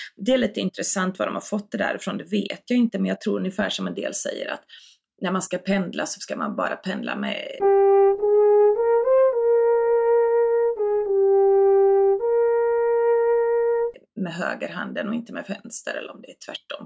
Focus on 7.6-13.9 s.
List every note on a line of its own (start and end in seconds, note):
7.60 8.18 G4
8.18 8.75 G#4
8.75 9.03 A#4
9.03 9.32 C5
9.32 10.76 A#4
10.76 11.05 G#4
11.05 12.19 G4
12.19 13.93 A#4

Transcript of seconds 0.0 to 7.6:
det är lite intressant var de har fått det därifrån, det vet jag inte men jag tror ungefär som en del säger att när man ska pendla så ska man bara pendla med,